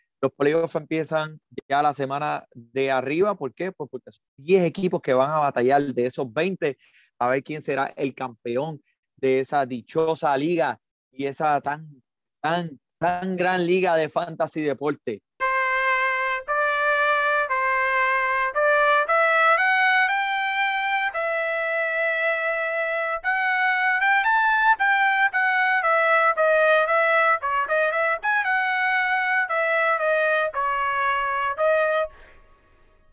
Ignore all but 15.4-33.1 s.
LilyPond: \new Staff \with { instrumentName = "trumpet" } { \time 4/4 \tempo 4 = 115 c''2 d''2 | c''2 d''4 e''4 | fis''4 g''2 e''4~ | e''2. fis''4~ |
fis''8 g''8 a''4 g''4 fis''4 | e''4 dis''4 e''4 cis''8 dis''8 | e''8 gis''8 fis''2 e''4 | dis''4 cis''2 dis''4 | }